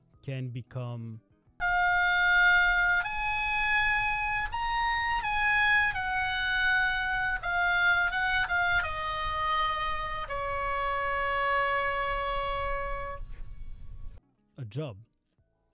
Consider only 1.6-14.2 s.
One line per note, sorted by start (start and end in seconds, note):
1.60 3.04 F5
3.04 4.48 G#5
4.52 5.23 A#5
5.23 5.94 G#5
5.94 7.39 F#5
7.42 8.11 F5
8.11 8.47 F#5
8.48 8.83 F5
8.83 10.27 D#5
10.28 13.17 C#5